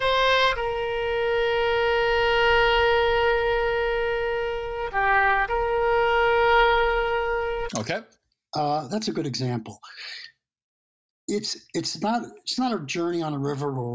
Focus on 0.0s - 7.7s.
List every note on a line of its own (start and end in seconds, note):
0.00 0.55 C5
0.56 4.90 A#4
4.92 5.48 G4
5.48 7.69 A#4